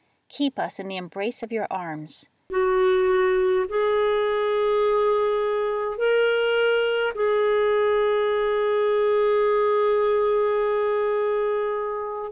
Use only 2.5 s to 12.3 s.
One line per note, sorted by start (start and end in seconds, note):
2.50 3.65 F#4
3.69 5.97 G#4
5.97 7.13 A#4
7.15 12.31 G#4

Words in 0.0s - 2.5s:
Keep us in the embrace of your arms.